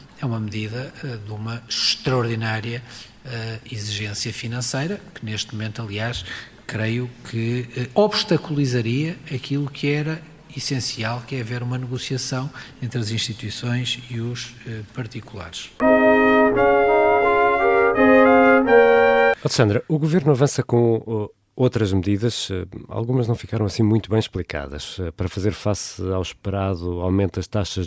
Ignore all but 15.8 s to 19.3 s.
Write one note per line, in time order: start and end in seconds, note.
15.80 16.51 C4
15.80 16.51 D#4
15.80 17.61 G#4
15.80 16.51 D#5
16.54 16.86 C#4
16.54 17.96 C#4
16.54 17.94 F5
16.86 17.21 D#4
17.23 17.59 F4
17.59 17.94 G4
17.59 17.96 A#4
17.94 18.66 C4
17.94 18.64 G#4
17.94 18.65 C5
17.94 18.25 D#5
18.25 18.60 F5
18.64 19.34 A#3
18.64 19.34 A#4
18.64 19.34 C#5
18.64 19.34 G5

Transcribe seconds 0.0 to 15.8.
é uma medida uh, de uma extraordinária uh, exigência financeira, que neste momento, aliás, creio que uh, obstaculizaria aquilo que era essencial, que é haver uma negociação entre as instituições e os particulares.